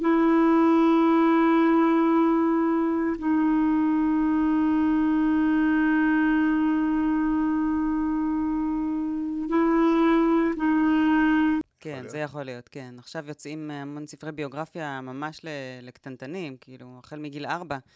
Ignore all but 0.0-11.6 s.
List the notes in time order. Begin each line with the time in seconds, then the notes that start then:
0.00 E4
3.18 D#4
9.48 E4
10.56 D#4